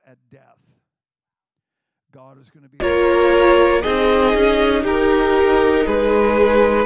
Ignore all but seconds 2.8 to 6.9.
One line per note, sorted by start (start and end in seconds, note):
2.80 3.84 A#3
2.80 3.82 F4
2.80 3.82 A#4
2.80 3.81 C#5
3.81 4.34 C4
3.81 6.85 D#4
3.81 4.83 G#4
3.81 4.83 D#5
4.34 4.83 C#4
4.83 5.85 D#4
4.83 5.84 G4
4.83 5.87 A#4
5.86 6.85 G#3
5.86 6.85 G#4
5.86 6.85 B4